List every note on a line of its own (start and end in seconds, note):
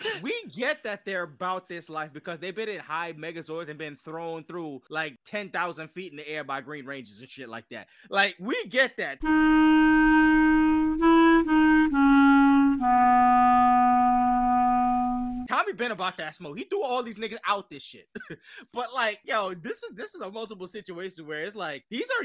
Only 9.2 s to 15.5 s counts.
9.22 10.99 D#4
10.99 11.43 E4
11.43 11.88 D#4
11.89 12.78 C#4
12.78 15.46 B3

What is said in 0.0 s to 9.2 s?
We get that they're about this life because they've been in high megazords and been thrown through like 10,000 feet in the air by Green Rangers and shit like that. Like, we get that.